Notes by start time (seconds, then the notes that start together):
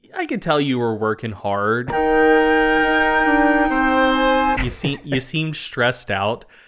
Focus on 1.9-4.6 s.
1.90 D#3 D#4 A#4 G5
2.82 D#4
3.25 D4
3.68 C4 C5
4.13 G#5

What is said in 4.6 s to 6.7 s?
You seem you seemed stressed out.